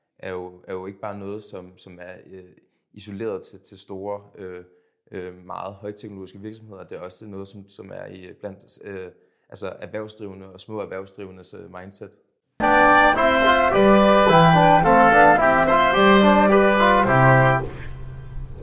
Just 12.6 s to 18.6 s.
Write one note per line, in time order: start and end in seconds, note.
12.60 13.16 B3
12.60 13.14 D4
12.60 13.16 D5
12.60 13.16 G5
13.14 13.72 C4
13.14 13.42 E4
13.14 13.71 C5
13.14 13.73 E5
13.45 13.71 F4
13.71 14.29 G3
13.71 14.26 G4
13.71 14.83 B4
13.71 14.29 D5
14.28 14.83 E3
14.28 14.54 E4
14.28 14.84 G5
14.54 14.81 D4
14.83 15.11 A3
14.83 15.12 C4
14.83 15.39 A4
14.83 15.38 F5
15.12 15.37 B3
15.12 15.37 D4
15.37 15.93 C4
15.37 15.64 E4
15.37 15.66 G4
15.37 15.94 E5
15.66 15.93 F4
15.66 16.49 C5
15.93 17.04 G3
15.93 16.20 G4
15.93 17.02 D5
16.21 16.48 D4
16.48 16.76 G4
16.48 17.06 B4
16.79 17.07 F4
17.02 17.61 C3
17.02 17.62 E4
17.02 17.62 G4
17.02 17.58 C5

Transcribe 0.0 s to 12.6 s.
er jo, er jo ikke bare noget, som, som er øh, isoleret til, til store, øh, øh, meget højteknologiske virksomheder. Det er også noget, som, som er i blandt øh, altså erhvervsdrivende og små erhvervsdrivendes øh, mindset.